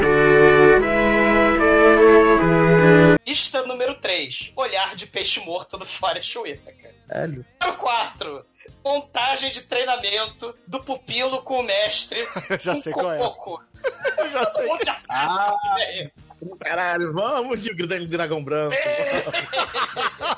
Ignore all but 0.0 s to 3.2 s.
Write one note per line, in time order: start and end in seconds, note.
0.00 0.76 D3
0.00 0.80 F#4
0.00 0.79 A4
0.00 0.80 D5
0.76 1.55 G#3
0.76 2.77 E4
0.76 1.59 B4
0.76 1.59 E5
1.57 2.36 A3
1.57 2.37 A4
1.57 1.98 D5
2.00 2.39 C#5
2.37 3.17 E3
2.37 3.16 G#4
2.37 3.17 B4
2.80 3.17 D4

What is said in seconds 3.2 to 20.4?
Pista número 3. Olhar de peixe morto do Forrest Whitaker. Velho. Número 4. Montagem de treinamento do pupilo com o mestre. Eu já um sei qual é. Eu já sei. Já Ah, é isso. caralho, vamos de grande dragão branco.